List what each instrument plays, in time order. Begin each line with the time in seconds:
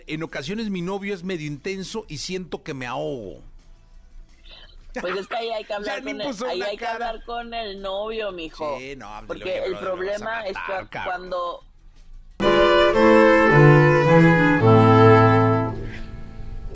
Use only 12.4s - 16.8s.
12.40 double bass G#3, clarinet F4, oboe B4, violin D5
12.93 double bass A3, clarinet E4, oboe A4, violin C5
13.50 double bass D3, clarinet F4, violin B4
14.05 double bass E3, clarinet E4, oboe G#4
14.35 clarinet D4
14.59 double bass A2, clarinet C4, oboe E4, violin A4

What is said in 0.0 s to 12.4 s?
En ocasiones mi novio es medio intenso y siento que me ahogo. Pues es que ahí hay que hablar, con el, ahí hay que hablar con el novio, mijo. Sí, no, Porque oye, el problema es matar, cuando